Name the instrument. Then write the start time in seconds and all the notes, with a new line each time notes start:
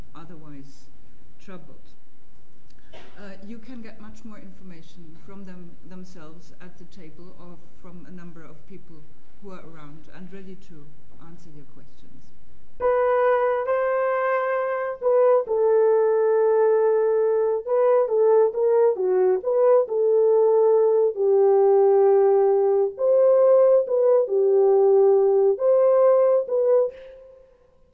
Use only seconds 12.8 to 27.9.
horn
12.80 B4
13.66 C5
15.01 B4
15.47 A4
17.65 B4
18.08 A4
18.53 A#4
18.96 F#4
19.43 B4
19.87 A4
21.15 G4
22.97 C5
23.87 B4
24.27 G4
25.58 C5
26.48 B4